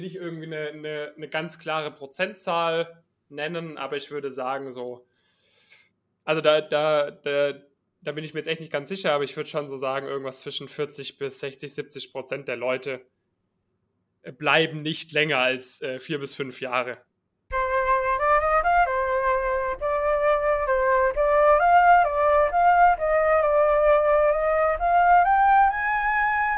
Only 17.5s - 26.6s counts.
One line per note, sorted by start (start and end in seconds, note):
17.51 18.18 C5
18.18 18.40 D5
18.40 18.62 D#5
18.63 18.86 F5
18.86 19.76 C5
19.80 20.66 D5
20.66 21.12 C5
21.15 21.59 D5
21.59 22.04 F5
22.04 22.50 D5
22.51 22.96 F5
22.98 23.42 D#5
23.42 24.31 D5
24.31 24.76 D#5
24.79 25.24 F5
25.24 25.70 G5
25.70 26.58 G#5